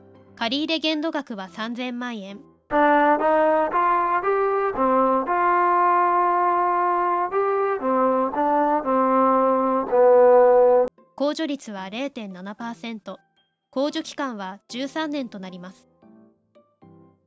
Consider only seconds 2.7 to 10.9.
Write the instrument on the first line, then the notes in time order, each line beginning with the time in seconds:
trombone
2.71 D4
3.19 D#4
3.72 F4
4.22 G4
4.75 C4
5.26 F4
7.31 G4
7.80 C4
8.35 D4
8.83 C4
9.90 B3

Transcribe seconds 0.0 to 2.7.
借入限度額は3000万円、